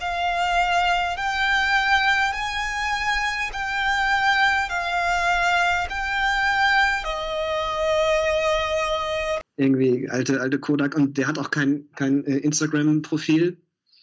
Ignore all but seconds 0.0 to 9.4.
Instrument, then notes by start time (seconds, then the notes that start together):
violin
0.00 F5
1.16 G5
2.33 G#5
3.52 G5
4.69 F5
5.89 G5
7.04 D#5